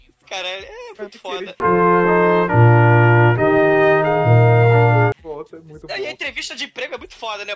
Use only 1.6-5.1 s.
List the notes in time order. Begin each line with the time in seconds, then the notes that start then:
1.60 F3 F4 A4 C5
2.06 D#4
2.47 A#2 D4 F4 A#4
3.36 D#3 D#4 G4 D#5
4.02 G#4 F5
4.24 A#2 A#4
4.72 D4
4.92 G#4